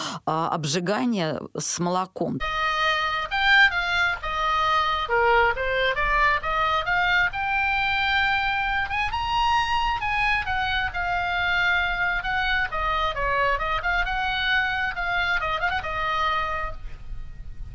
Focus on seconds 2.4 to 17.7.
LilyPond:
\new Staff \with { instrumentName = "oboe" } { \time 4/4 \tempo 4 = 134 dis''2 g''4 f''4 | dis''2 ais'4 c''4 | d''4 dis''4 f''4 g''4~ | g''2~ g''8 gis''8 ais''4~ |
ais''4 gis''4 fis''4 f''4~ | f''2 fis''4 dis''4 | cis''4 dis''8 f''8 fis''2 | f''4 dis''8 f''16 fis''16 dis''2 | }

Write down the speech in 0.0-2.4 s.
а, обжигания с молоком.